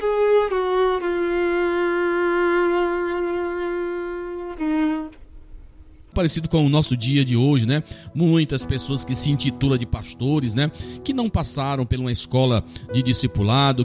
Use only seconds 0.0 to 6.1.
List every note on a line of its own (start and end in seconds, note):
0.00 0.51 G#4
0.51 1.00 F#4
1.00 4.56 F4
4.57 5.08 D#4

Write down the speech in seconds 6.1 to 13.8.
parecido com o nosso dia de hoje, né? Muitas pessoas que se intitulam de pastores, né? Que não passaram por uma escola de discipulado,